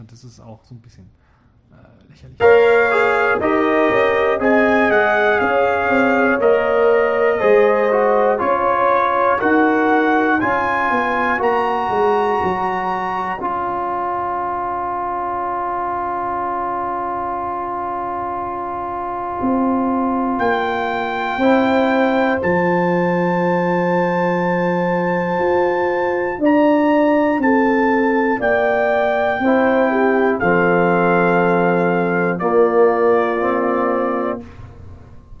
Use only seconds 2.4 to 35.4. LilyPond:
<<
  \new Staff \with { instrumentName = "trumpet" } { \time 4/4 \tempo 4 = 60 f''4 dis''4 gis''8 fis''8 f''4 | dis''2 cis''4 fis''4 | gis''4 ais''2 gis''4~ | gis''1~ |
gis''2 g''2 | a''1 | ais''4 a''4 g''2 | f''2 d''2 | }
  \new Staff \with { instrumentName = "horn" } { \time 4/4 cis''4 ais'4 dis''4 cis''4~ | cis''4 c''4 cis''4 ais'4 | cis''1~ | cis''1~ |
cis''2. c''4~ | c''1 | d''4 a'4 d''4 c''8 g'8 | a'2 f'2 | }
  \new Staff \with { instrumentName = "trombone" } { \time 4/4 ais'8 gis'8 g'4 gis'2 | ais'4 gis'8 fis'8 f'4 fis'4 | f'4 fis'2 f'4~ | f'1~ |
f'2. e'4 | f'1~ | f'2. e'4 | c'2 ais4 c'4 | }
  \new Staff \with { instrumentName = "tuba" } { \time 4/4 ais4 dis'8 cis'8 c'8 gis8 cis'8 c'8 | ais4 gis4 cis'4 dis'4 | cis'8 b8 ais8 gis8 fis4 cis'4~ | cis'1~ |
cis'4 c'4 ais4 c'4 | f2. f'4 | d'4 c'4 ais4 c'4 | f2 ais2 | }
>>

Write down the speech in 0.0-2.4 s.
Das ist auch so ein bisschen äh, lächerlich.